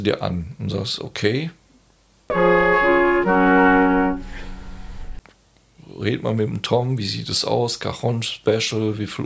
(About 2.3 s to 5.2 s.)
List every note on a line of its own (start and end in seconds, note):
2.30 2.80 F3
2.30 2.77 G#4
2.30 3.26 G#4
2.30 3.22 C#5
2.80 3.24 C#3
2.80 3.27 F4
3.23 4.16 F#3
3.23 4.19 C#4
3.23 4.18 F#4
3.23 4.15 A#4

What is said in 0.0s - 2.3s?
du dir an und sagst, okay,